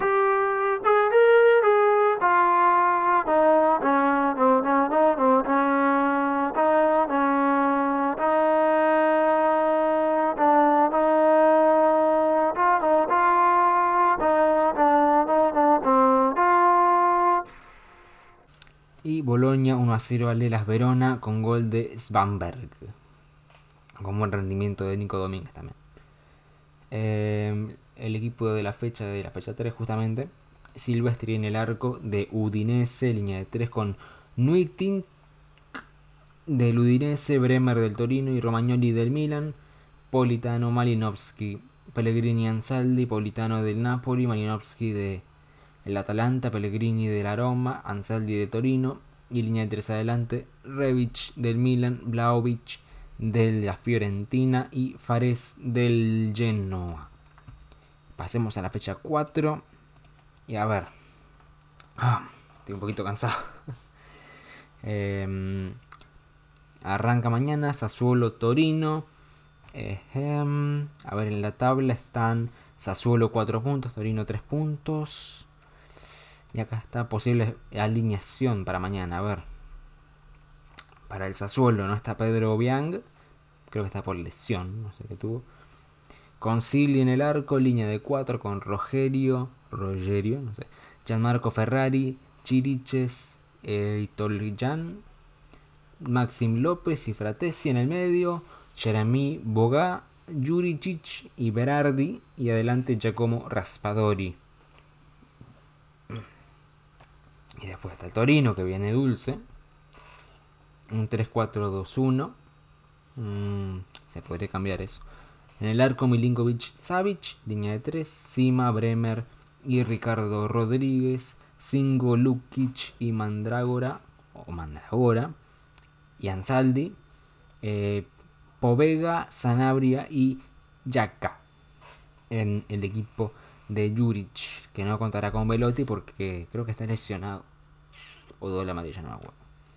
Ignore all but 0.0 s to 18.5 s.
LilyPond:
\new Staff \with { instrumentName = "trombone" } { \time 4/4 \tempo 4 = 110 g'4. gis'8 ais'4 gis'4 | f'2 dis'4 cis'4 | c'8 cis'8 dis'8 c'8 cis'2 | dis'4 cis'2 dis'4~ |
dis'2. d'4 | dis'2. f'8 dis'8 | f'2 dis'4 d'4 | dis'8 d'8 c'4 f'2 | }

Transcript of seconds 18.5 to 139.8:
Y Bolonia 1 a 0 a Lelas Verona con gol de Svanberg. Con buen rendimiento de Nico Domínguez también. Eh, el equipo de la fecha de la fecha 3 justamente Silvestri en el arco de Udinese, línea de 3 con Nuiting del Udinese, Bremer del Torino y Romagnoli del Milan, Politano, Malinowski, Pellegrini Ansaldi, Politano del Napoli, Malinowski de el Atalanta, Pellegrini de la Roma, Ansaldi de Torino y línea de 3 adelante, Revic del Milan, Blaovic de la Fiorentina y Fares del Genoa. Pasemos a la fecha 4. Y a ver. Ah, estoy un poquito cansado. Em, arranca mañana Sassuolo Torino. a ver, en la tabla están Sassuolo 4 puntos, Torino 3 puntos. Y acá está posible alineación para mañana. A ver. Para el Sassuolo no está Pedro Biang. Creo que está por lesión. No sé qué tuvo. Concili en el arco, línea de 4 con Rogerio, Rogerio, no sé, Gianmarco Ferrari, Chiriches, eh, Maxim López y Fratesi en el medio, Jeremy Boga, Juricic y Berardi y adelante Giacomo Raspadori. Y después está el Torino que viene dulce. Un 3-4-2-1. Mm, se podría cambiar eso. En el arco Milinkovic Savic, línea de 3, Sima, Bremer y Ricardo Rodríguez, Singo Lukic y Mandragora, o Mandragora, y Ansaldi, eh, Povega, Sanabria y Yaka en el equipo de Juric, que no contará con Velotti porque creo que está lesionado. O doble amarilla, no me acuerdo.